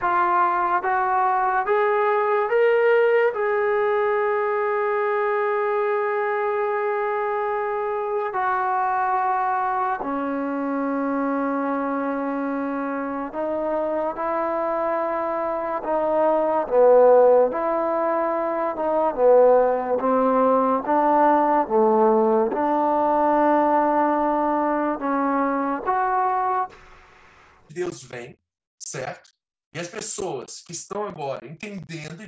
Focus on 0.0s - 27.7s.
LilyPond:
\new Staff \with { instrumentName = "trombone" } { \time 4/4 \tempo 4 = 72 f'4 fis'4 gis'4 ais'4 | gis'1~ | gis'2 fis'2 | cis'1 |
dis'4 e'2 dis'4 | b4 e'4. dis'8 b4 | c'4 d'4 a4 d'4~ | d'2 cis'4 fis'4 | }